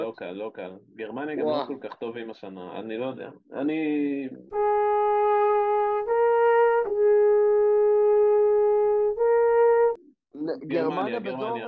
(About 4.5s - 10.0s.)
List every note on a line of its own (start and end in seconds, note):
4.51 6.06 G#4
6.06 6.84 A#4
6.85 9.16 G#4
9.16 9.94 A#4